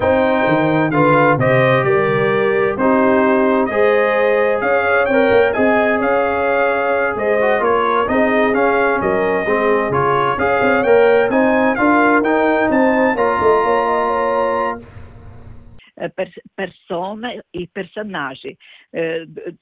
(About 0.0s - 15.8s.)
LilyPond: <<
  \new Staff \with { instrumentName = "trumpet" } { \time 4/4 \tempo 4 = 130 g''2 f''4 dis''4 | d''2 c''2 | dis''2 f''4 g''4 | gis''4 f''2~ f''8 dis''8~ |
dis''8 cis''4 dis''4 f''4 dis''8~ | dis''4. cis''4 f''4 g''8~ | g''8 gis''4 f''4 g''4 a''8~ | a''8 ais''2.~ ais''8 | }
  \new Staff \with { instrumentName = "horn" } { \time 4/4 c''2 b'4 c''4 | ais'2 g'2 | c''2 cis''2 | dis''4 cis''2~ cis''8 c''8~ |
c''8 ais'4 gis'2 ais'8~ | ais'8 gis'2 cis''4.~ | cis''8 c''4 ais'2 c''8~ | c''8 cis''8 dis''8 cis''8 dis''8 cis''4. | }
  \new Staff \with { instrumentName = "trombone" } { \time 4/4 dis'2 f'4 g'4~ | g'2 dis'2 | gis'2. ais'4 | gis'1 |
fis'8 f'4 dis'4 cis'4.~ | cis'8 c'4 f'4 gis'4 ais'8~ | ais'8 dis'4 f'4 dis'4.~ | dis'8 f'2.~ f'8 | }
  \new Staff \with { instrumentName = "tuba" } { \time 4/4 c'4 dis4 d4 c4 | g2 c'2 | gis2 cis'4 c'8 ais8 | c'4 cis'2~ cis'8 gis8~ |
gis8 ais4 c'4 cis'4 fis8~ | fis8 gis4 cis4 cis'8 c'8 ais8~ | ais8 c'4 d'4 dis'4 c'8~ | c'8 ais8 a8 ais2~ ais8 | }
>>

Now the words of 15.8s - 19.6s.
э, пер персона и персонажи. Э,